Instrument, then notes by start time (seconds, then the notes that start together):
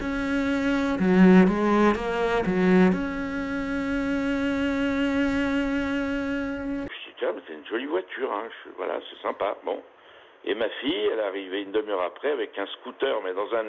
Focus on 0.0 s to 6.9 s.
cello
0.00 C#4
0.99 F#3
1.47 G#3
1.95 A#3
2.45 F#3
2.92 C#4